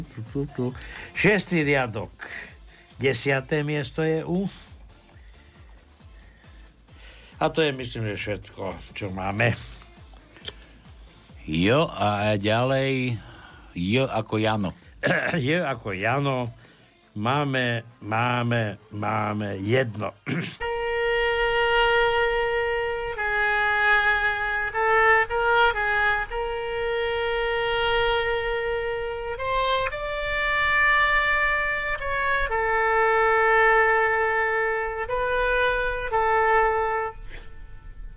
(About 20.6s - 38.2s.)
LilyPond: \new Staff \with { instrumentName = "oboe" } { \time 4/4 \tempo 4 = 116 ais'1~ | ais'4 gis'2. | a'4 ais'4 gis'4 ais'4~ | ais'1~ |
ais'4 c''4 d''2~ | d''2 cis''4 a'4~ | a'1 | b'2 a'2 | }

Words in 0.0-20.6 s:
tu, tu, tu. Šestý riadok, desiaté miesto je U. A to je, myslím, že všetko, čo máme. Jo a ďalej J ako Jano. je ako Jano, máme, máme, máme jedno.